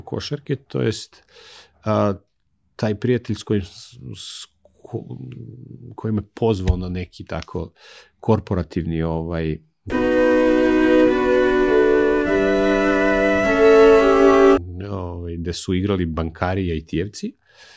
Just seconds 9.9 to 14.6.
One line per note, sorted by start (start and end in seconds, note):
9.90 11.67 B3
9.90 11.08 D#4
9.90 12.27 F#4
9.90 12.24 B4
11.09 13.43 D4
11.67 12.26 A3
12.24 13.44 G3
12.24 13.45 B4
12.24 14.57 E5
13.43 14.57 A3
13.43 14.57 C#4
13.43 14.00 A4
14.00 14.57 G4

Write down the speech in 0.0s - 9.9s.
košarke, to jest a, taj prijatelj s kojim, s ko, koji me pozvao na neki tako korporativni ovaj,